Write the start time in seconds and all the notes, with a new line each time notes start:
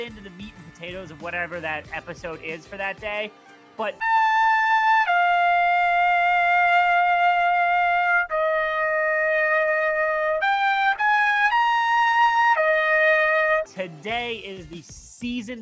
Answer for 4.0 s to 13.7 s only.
4.00 A5
5.06 F5
8.30 D#5
10.41 G5
10.97 G#5
11.50 A#5
12.56 D#5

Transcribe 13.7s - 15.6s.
today is the season